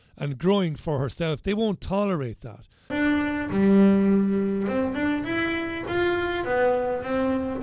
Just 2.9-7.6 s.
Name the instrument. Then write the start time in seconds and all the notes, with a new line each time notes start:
double bass
2.90 D4
3.50 G3
4.67 C4
4.94 D4
5.24 E4
5.87 F4
6.44 B3
7.03 C4